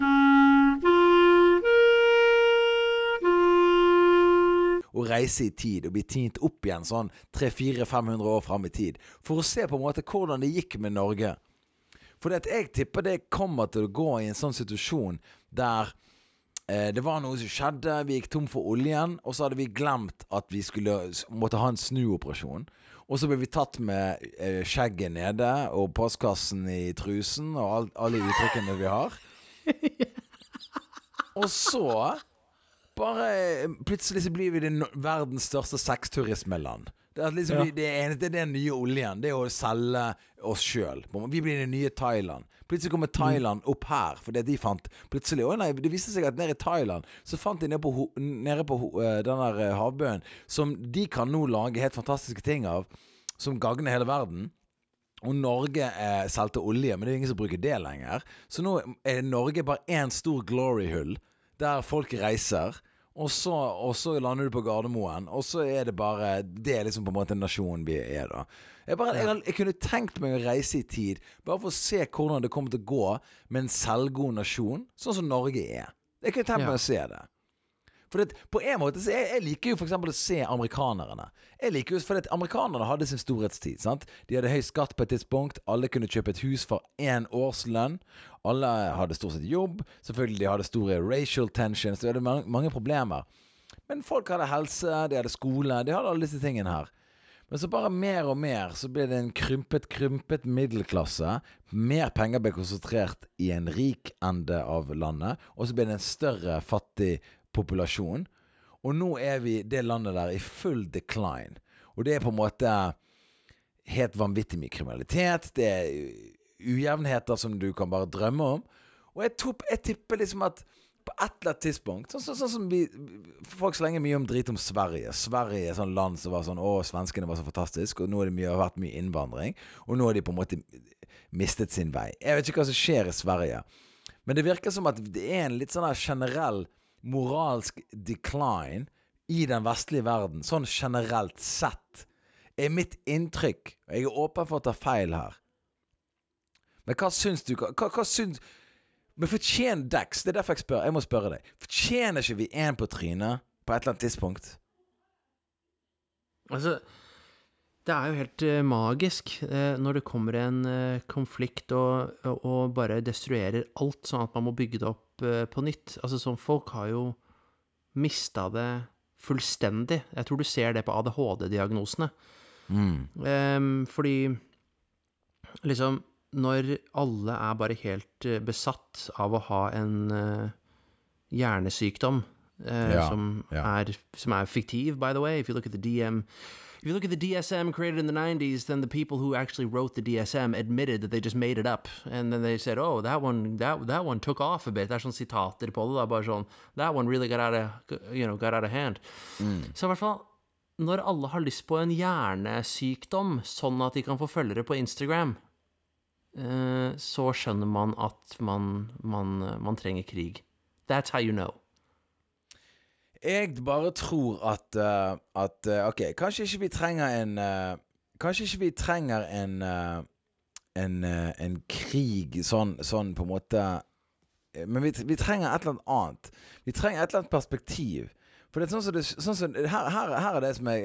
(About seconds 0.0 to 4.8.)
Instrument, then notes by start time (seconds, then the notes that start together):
clarinet
0.00 C#4
0.82 F4
1.61 A#4
3.21 F4